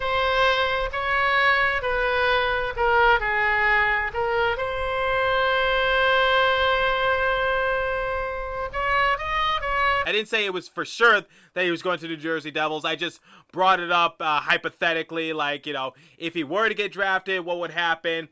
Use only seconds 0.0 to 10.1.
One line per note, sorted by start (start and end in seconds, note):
0.00 0.89 C5
0.92 1.82 C#5
1.82 2.73 B4
2.76 3.19 A#4
3.19 4.11 G#4
4.13 4.57 A#4
4.57 8.69 C5
8.72 9.18 C#5
9.18 9.61 D#5
9.61 10.05 C#5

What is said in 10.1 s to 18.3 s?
I didn't say it was for sure that he was going to the New Jersey Devils. I just brought it up uh, hypothetically, like, you know, if he were to get drafted, what would happen?